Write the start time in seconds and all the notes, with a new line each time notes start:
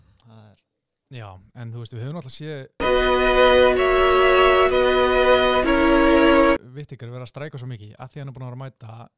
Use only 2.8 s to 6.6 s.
2.80 B3 F#4 B4 D#5
3.75 A#3 C#5 E5
4.69 B3 B4 D#5
5.63 C#4 E4 A#4 C#5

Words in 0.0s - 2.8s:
það er já, en þú veist, við höfum alltaf séð